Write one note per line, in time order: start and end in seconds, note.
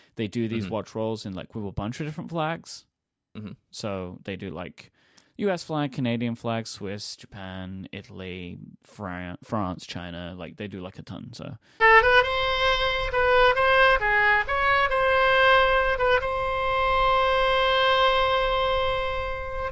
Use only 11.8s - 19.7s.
11.80 12.02 A4
12.02 12.23 B4
12.23 13.11 C5
13.12 13.55 B4
13.55 13.99 C5
13.99 14.44 G#4
14.47 14.89 C#5
14.89 15.98 C5
15.98 16.20 B4
16.20 19.72 C5